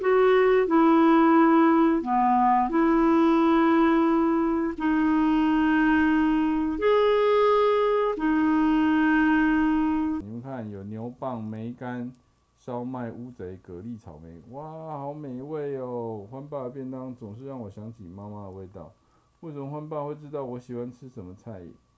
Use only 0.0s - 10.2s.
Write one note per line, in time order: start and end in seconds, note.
0.00 0.67 F#4
0.67 2.01 E4
2.01 2.69 B3
2.69 4.74 E4
4.77 6.78 D#4
6.78 8.15 G#4
8.17 10.21 D#4